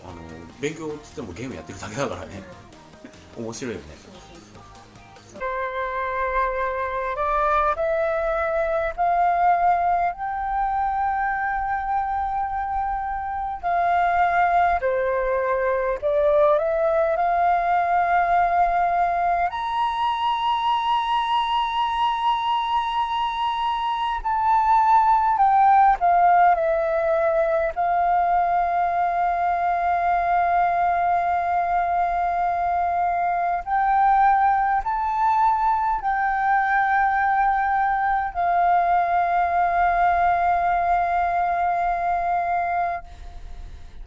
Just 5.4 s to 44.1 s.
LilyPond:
\new Staff \with { instrumentName = "flute" } { \time 4/4 \tempo 4 = 51 c''4. d''8 e''4 f''4 | g''2. f''4 | c''4 d''8 e''8 f''2 | ais''1 |
a''4 g''8 f''8 e''4 f''4~ | f''1 | g''4 a''4 g''2 | f''1 | }